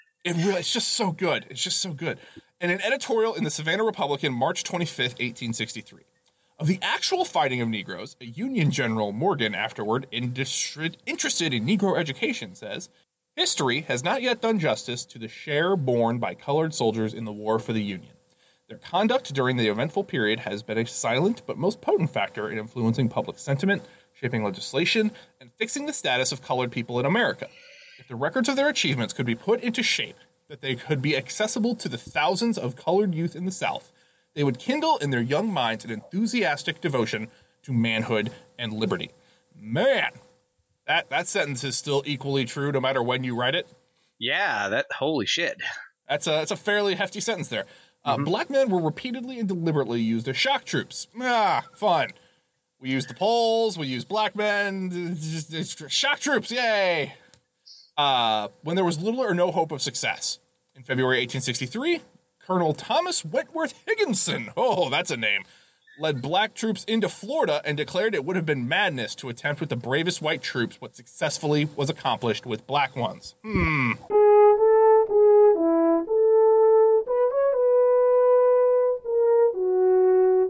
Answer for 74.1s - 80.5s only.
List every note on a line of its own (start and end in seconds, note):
74.10 74.57 G#4
74.57 75.06 A4
75.09 75.55 G#4
75.55 76.04 E4
76.07 77.05 A4
77.06 77.31 B4
77.31 77.53 C#5
77.53 79.00 B4
79.04 79.53 A#4
79.53 80.49 F#4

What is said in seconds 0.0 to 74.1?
It really, it's just so good. It's just so good. In an editorial in the Savannah Republican, March 25th, 1863, of the actual fighting of Negroes, a Union General Morgan, afterward interested in Negro education, says History has not yet done justice to the share borne by colored soldiers in the war for the Union. Their conduct during the eventful period has been a silent but most potent factor in influencing public sentiment, shaping legislation, and fixing the status of colored people in America. If the records of their achievements could be put into shape, that they could be accessible to the thousands of colored youth in the South, they would kindle in their young minds an enthusiastic devotion to manhood and liberty. Man, that, that sentence is still equally true no matter when you write it. Yeah, that holy shit. That's a that's a fairly hefty sentence there. Uh, Black men were repeatedly and deliberately used as shock troops. Ah, fun. We used the Poles. We used black men. Shock troops, yay! Uh, when there was little or no hope of success. In February 1863, Colonel Thomas Wentworth Higginson, oh, that's a name, led black troops into Florida and declared it would have been madness to attempt with the bravest white troops what successfully was accomplished with black ones.